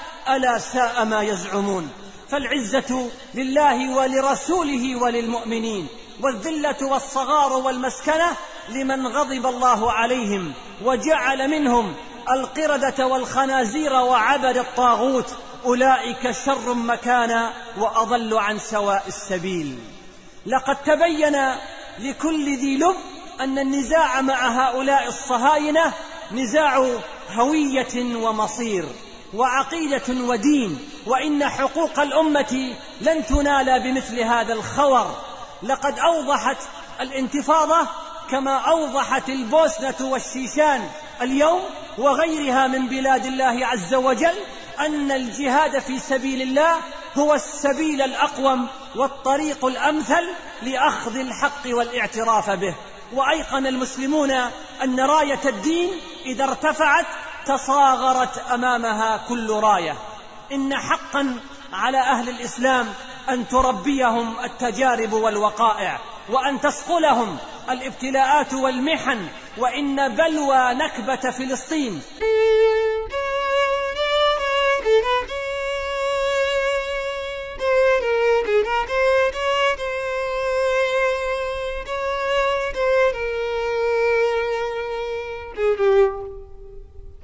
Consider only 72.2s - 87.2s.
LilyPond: \new Staff \with { instrumentName = "violin" } { \time 4/4 \tempo 4 = 137 a'2 cis''2 | d''4 cis''4 a'8 b'8 cis''4~ | cis''1~ | cis''16 c''4 ais'4 gis'8 ais'8 c''8.~ |
c''16 cis''4 c''2~ c''8.~ | c''2 cis''2 | c''4 ais'2.~ | ais'2~ ais'8 gis'8 g'4 | }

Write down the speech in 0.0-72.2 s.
ألا ساء ما يزعمون. فالعزة لله ولرسوله وللمؤمنين والذلة والصغار والمسكنة لمن غضب الله عليهم وجعل منهم القردة والخنازير وعبد الطاغوت. أولئك شر مكانا وأضل عن سواء السبيل. لقد تبين لكل ذي لب أن النزاع مع هؤلاء الصهاينة نزاع هوية ومصير وعقيدة ودين وإن حقوق الأمة لن تنال بمثل هذا الخور. لقد أوضحت الانتفاضة كما أوضحت البوسنة والشيشان اليوم وغيرها من بلاد الله عز وجل أن الجهاد في سبيل الله هو السبيل الأقوم والطريق الأمثل لأخذ الحق والاعتراف به. وأيقن المسلمون أن راية الدين إذا ارتفعت تصاغرت أمامها كل راية. إن حقا على أهل الإسلام أن تربيهم التجارب والوقائع وأن تسقلهم الابتلاءات والمحن وإن بلوى نكبة فلسطين